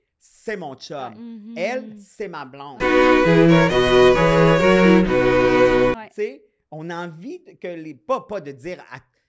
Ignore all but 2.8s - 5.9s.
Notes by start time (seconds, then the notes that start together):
2.80 B3 D#4 F#4 B4
3.24 E3 E4 G#4
3.48 A#4 C#5
3.69 B2 F#4 B4 D#5
4.14 E3 G#4 C#5
4.58 F#3 F#4 A#4
4.84 E4
5.04 B2 D#4 F#4 B4